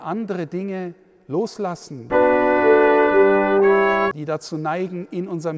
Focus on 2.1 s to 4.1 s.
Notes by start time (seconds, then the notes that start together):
2.10 B3 D4 F#4 B4
2.61 A3
3.11 G3 G4
3.61 E4 C#5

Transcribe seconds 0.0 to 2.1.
andere Dinge loslassen,